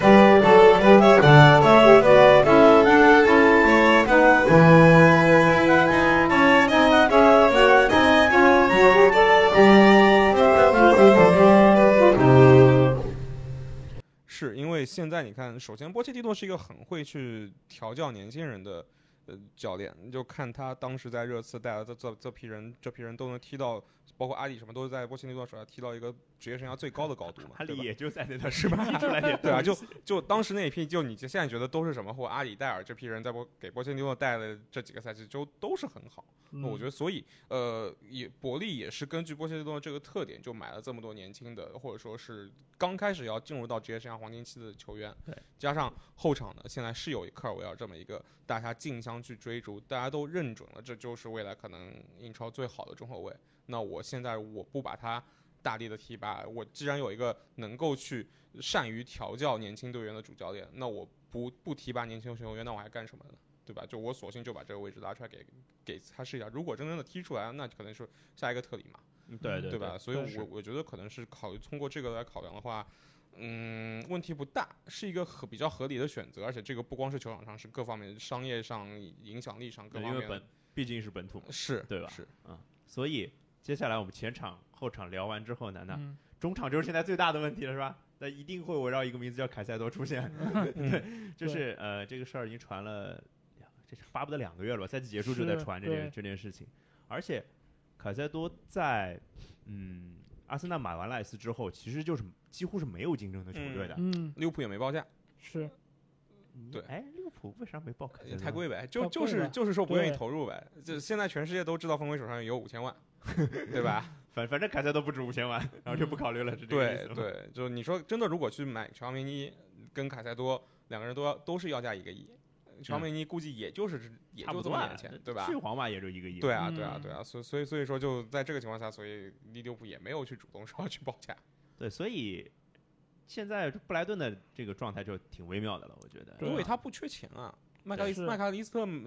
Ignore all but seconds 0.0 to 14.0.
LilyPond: <<
  \new Staff \with { instrumentName = "clarinet" } { \time 4/4 \tempo 4 = 148 d''2~ d''8 e''8 fis''4 | e''4 d''4 e''4 fis''4 | a''2 fis''4 gis''4~ | gis''2 fis''8 gis''4 a''8~ |
a''8 gis''8 fis''8 e''4 fis''4 gis''8~ | gis''4. ais''4 a''4 ais''8~ | ais''4. e''4 f''8 e''8 d''8~ | d''2 c''2 | }
  \new Staff \with { instrumentName = "violin" } { \time 4/4 b'4 a'4 b'8 cis''8 d''4 | cis''4 b'4 a'2~ | a'4 cis''4 b'2~ | b'2.~ b'8 cis''8~ |
cis''8 dis''4 cis''2 dis''8~ | dis''8 cis''2 d''4.~ | d''4. c''2~ c''8~ | c''4 b'4 g'2 | }
  \new Staff \with { instrumentName = "saxophone" } { \time 4/4 g'4 a'4 g'4 a'4~ | a'8 g'8 fis'4 e'4 d'4 | e'2 dis'4 e'4~ | e'1~ |
e'8 dis'4 gis'4 fis'4 dis'8~ | dis'8 f'4 fis'8 g'8 a'4 g'8~ | g'2~ g'8 f'8 g'8 a'8 | g'4. f'8 dis'2 | }
  \new Staff \with { instrumentName = "double bass" } { \time 4/4 g4 fis4 g4 d4 | a4 b4 cis'4 d'4 | cis'4 a4 b4 e4~ | e4. e'4 dis'4 cis'8~ |
cis'8 c'4 cis'4 ais4 c'8~ | c'8 cis'4 fis2 g8~ | g4. c'8 b8 a8 g8 f8 | g2 c2 | }
>>